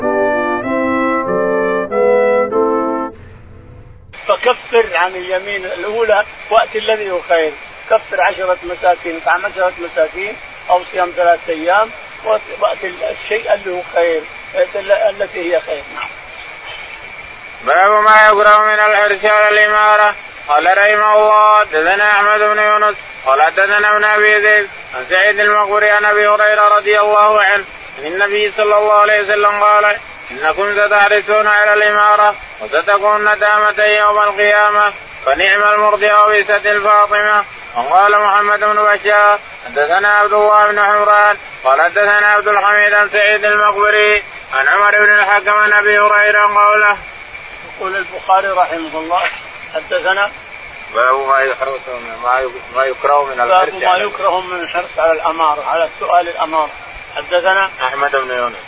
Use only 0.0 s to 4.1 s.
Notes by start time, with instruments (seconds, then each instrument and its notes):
0.00 tuba B3, trombone D4, horn G4, trumpet D5
0.32 horn F4
0.62 trombone C4, tuba C4, horn E4, trumpet E5
1.25 tuba F#3, horn A4, trumpet D5
1.88 tuba G#3, trombone B3, horn B4, trumpet E5
2.49 tuba A3, trombone C4, horn E4, trumpet A4